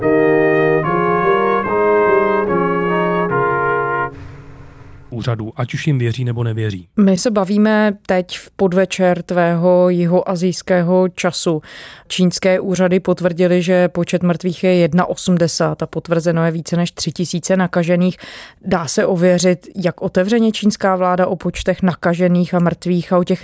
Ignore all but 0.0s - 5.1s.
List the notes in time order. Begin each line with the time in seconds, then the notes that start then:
0.00 D#3 A#3 G4 D#5
0.82 F3 F4 G#4 C#5
1.22 G3 A#4
1.63 G#3 D#4 G#4 C5
2.06 G3
2.46 F3 C#4 C#5
2.87 D#4
3.29 C#3 F4 A#4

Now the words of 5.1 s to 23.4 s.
úřadů, ať už jim věří nebo nevěří. My se bavíme teď v podvečer tvého jihoazijského času. Čínské úřady potvrdili, že počet mrtvých je 1,80 a potvrzeno je více než 3000 nakažených. Dá se ověřit, jak otevřeně čínská vláda o počtech nakažených a mrtvých a o těch